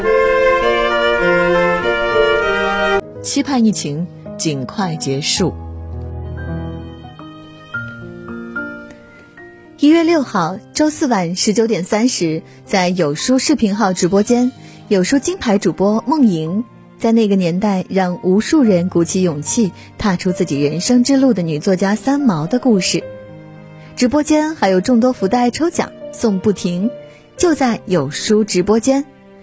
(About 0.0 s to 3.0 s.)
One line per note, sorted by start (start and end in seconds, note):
0.00 0.59 A3
0.00 2.40 F4
0.00 0.90 C5
0.00 0.62 C5
0.59 1.20 A#3
0.59 1.19 D5
0.90 1.50 A#4
1.19 1.79 F3
1.19 1.79 C5
1.53 1.81 A4
1.81 2.11 A#3
1.81 3.00 A#4
1.81 2.42 D5
2.12 2.42 A3
2.41 3.00 G3
2.41 3.00 G4
2.41 3.00 D#5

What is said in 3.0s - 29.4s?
期盼疫情尽快结束。一月六号周四晚十九点三十，在有书视频号直播间，有书金牌主播梦莹在那个年代让无数人鼓起勇气踏出自己人生之路的女作家三毛的故事。直播间还有众多福袋抽奖送不停，就在有书直播间，